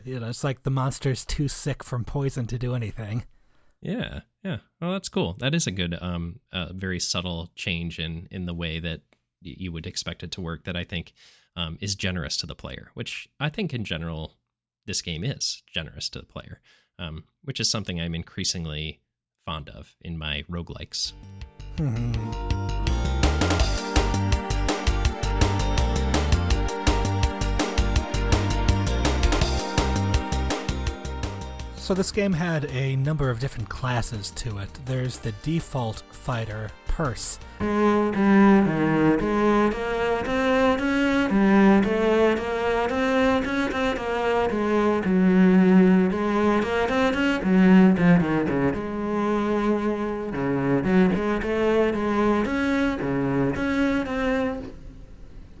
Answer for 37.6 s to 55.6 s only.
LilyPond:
\new Staff \with { instrumentName = "cello" } { \time 4/4 \tempo 4 = 113 gis4 g4 dis4 gis4 | ais4 c'4 cis'4 g4 | a4 ais4 c'4 cis'8 c'8 | ais4 gis4 fis2 |
gis4 ais8 c'8 cis'8 fis4 f8 | dis8 cis8 gis2. | cis4 fis8 gis8 a4 gis4 | cis'4 cis4 cis'4 c'4 | }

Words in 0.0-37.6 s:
You know, it's like the monster's too sick from poison to do anything. yeah, yeah. Well, that's cool. That is a good, um, uh, very subtle change in in the way that y- you would expect it to work. That I think um, is generous to the player, which I think in general this game is generous to the player, um, which is something I'm increasingly fond of in my roguelikes. So this game had a number of different classes to it. There's the default fighter, Purse,